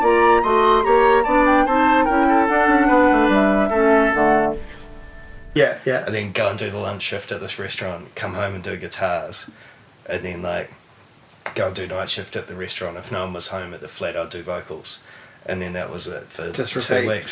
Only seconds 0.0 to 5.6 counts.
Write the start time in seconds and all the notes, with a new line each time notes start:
0.00 A#3 F4 D5 A#5
0.42 A3 F#4 D#5 C6
0.82 A#3 G4 C#5 A#5
1.23 B3 D4 D5 A5
1.46 G5
1.65 C4 D#4 C5 A5
2.05 C#4 E4 A#4 G5
2.28 A4
2.47 D4 F#5
2.67 C#4
2.87 B3 B4
3.12 A3
3.28 G3 E5
3.69 A3 C#4 A4
4.13 D3 A3 F#5